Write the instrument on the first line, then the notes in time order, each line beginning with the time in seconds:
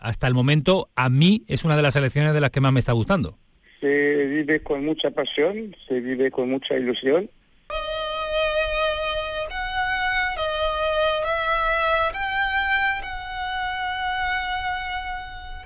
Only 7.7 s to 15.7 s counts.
violin
7.70 D#5
9.50 F#5
10.36 D#5
11.24 E5
12.13 G5
13.02 F#5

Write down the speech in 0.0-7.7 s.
Hasta el momento, a mí es una de las selecciones de las que más me está gustando. Se vive con mucha pasión, se vive con mucha ilusión.